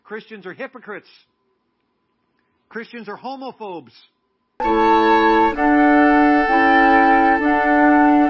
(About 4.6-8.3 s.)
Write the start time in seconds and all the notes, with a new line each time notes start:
4.60 A3 E4 C#5 A5
5.51 D4 A4 F#5
6.47 C#4 E4 G5
7.39 D4 F#5